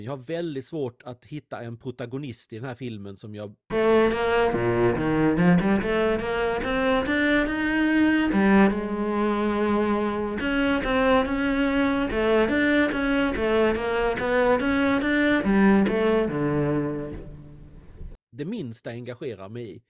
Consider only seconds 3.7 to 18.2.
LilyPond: \new Staff \with { instrumentName = "cello" } { \time 4/4 \tempo 4 = 143 a4 ais4 ais,4 dis4 | f8 g8 a4 ais4 c'4 | d'4 dis'2 g4 | gis1 |
cis'4 c'4 cis'2 | a4 d'4 cis'4 a4 | ais4 b4 cis'4 d'4 | g4 a4 d2 | }